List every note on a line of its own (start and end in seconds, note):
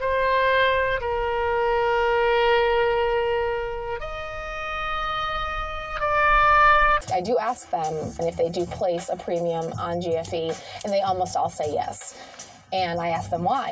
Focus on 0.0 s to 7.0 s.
0.00 1.00 C5
1.00 4.00 A#4
4.00 6.00 D#5
6.00 7.00 D5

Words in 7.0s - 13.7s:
I do ask them and if they do place a premium on GFE, and they almost all say yes. And I ask them why.